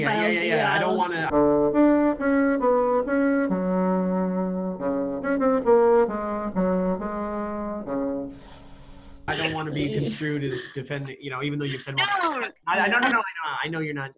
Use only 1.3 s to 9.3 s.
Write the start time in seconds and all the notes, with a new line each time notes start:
1.30 D3
1.72 D4
2.19 C#4
2.59 B3
3.06 C#4
3.49 F#3
4.78 C#3
5.22 C#4
5.39 C4
5.65 A#3
6.07 G#3
6.55 F#3
6.98 G#3
7.85 C#3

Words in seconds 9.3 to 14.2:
I don't want to be construed as defending. You know, even though you've said. no I, I no, no, no. I know. I know you're not.